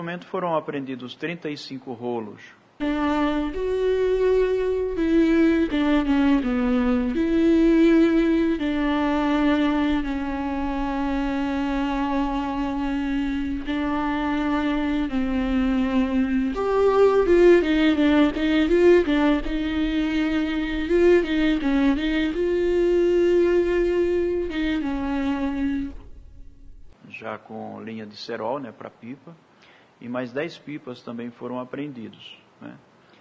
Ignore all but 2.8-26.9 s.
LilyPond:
\new Staff \with { instrumentName = "viola" } { \time 4/4 \tempo 4 = 83 d'4 fis'2 e'4 | d'8 cis'8 b4 e'2 | d'2 cis'2~ | cis'2. d'4~ |
d'4 c'2 g'4 | f'8 dis'8 d'8 dis'8 f'8 d'8 dis'4~ | dis'4 f'8 dis'8 cis'8 dis'8 f'4~ | f'2 dis'8 cis'4. | }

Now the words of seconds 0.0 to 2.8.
momento foram apreendidos 35 rolos